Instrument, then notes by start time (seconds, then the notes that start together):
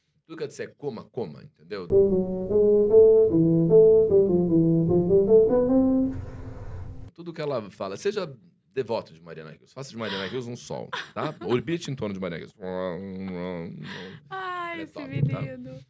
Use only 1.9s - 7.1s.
tuba
1.90 G3
2.09 F#3
2.49 G#3
2.89 A3
3.30 E3
3.68 A3
4.09 G3
4.28 F3
4.48 E3
4.88 F3
5.08 G3
5.27 A3
5.49 B3
5.67 C4